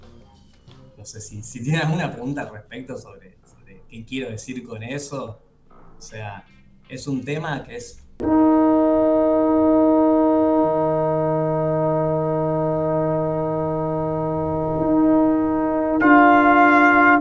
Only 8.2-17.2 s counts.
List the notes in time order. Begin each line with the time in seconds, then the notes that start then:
8.20 D#4 A#4 G5
10.61 D#3
14.79 D#4
15.99 D4 F4 F5